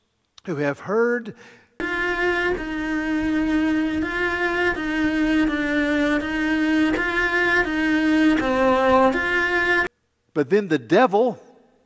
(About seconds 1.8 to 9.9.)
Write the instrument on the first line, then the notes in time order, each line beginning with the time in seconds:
cello
1.80 F4
2.57 D#4
4.02 F4
4.75 D#4
5.48 D4
6.20 D#4
6.96 F4
7.64 D#4
8.40 C4
9.13 F4